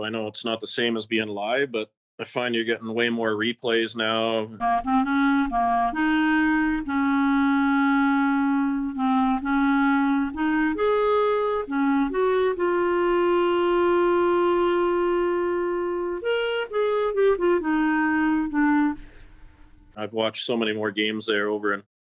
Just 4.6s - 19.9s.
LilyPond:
\new Staff \with { instrumentName = "clarinet" } { \time 4/4 \tempo 4 = 134 ais8 c'8 cis'4 ais4 dis'4~ | dis'4 cis'2.~ | cis'4.~ cis'16 c'4 cis'4~ cis'16~ | cis'8. dis'4 gis'2 cis'16~ |
cis'8. fis'4 f'2~ f'16~ | f'1~ | f'2 ais'4 gis'4 | g'8 f'8 dis'2 d'4 | }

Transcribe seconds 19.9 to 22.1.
I've watched so many more games there over in